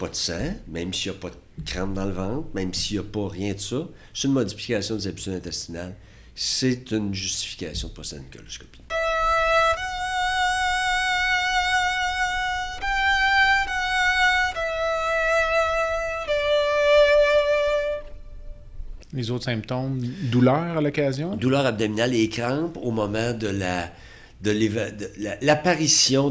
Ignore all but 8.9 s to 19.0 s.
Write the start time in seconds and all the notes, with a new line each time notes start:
8.90 E5
9.76 F#5
12.81 G5
13.67 F#5
14.54 E5
16.27 D5